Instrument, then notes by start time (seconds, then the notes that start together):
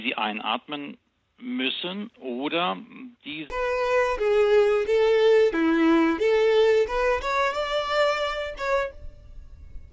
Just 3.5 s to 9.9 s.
violin
3.50 B4
4.18 G#4
4.86 A4
5.53 E4
6.19 A4
6.87 B4
7.21 C#5
7.53 D5
8.57 C#5